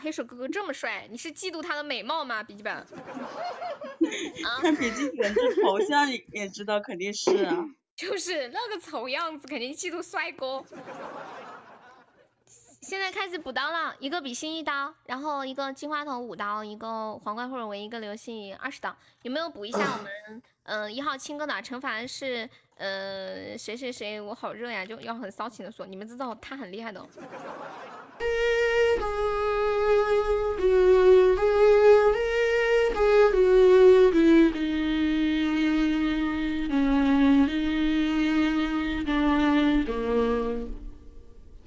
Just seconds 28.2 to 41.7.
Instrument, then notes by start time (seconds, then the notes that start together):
viola
28.20 A#4
29.00 G#4
30.58 F#4
31.37 G#4
32.14 A#4
32.95 G#4
33.33 F#4
34.12 E4
34.53 D#4
36.69 C#4
37.47 D#4
39.05 D4
39.87 A#3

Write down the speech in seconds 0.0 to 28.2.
黑手哥哥这么帅，你是嫉妒他的美貌吗？笔记本。看笔记本这头像也知道肯定是啊。就是那个丑样子，肯定嫉妒帅哥。现在开始补刀了，一个比心一刀，然后一个金话筒五刀，一个皇冠或者围，一个流星二十刀。有没有补一下我们嗯一号亲哥的惩罚是呃谁谁谁？我好热呀，就要很骚情的说，你们知道他很厉害的。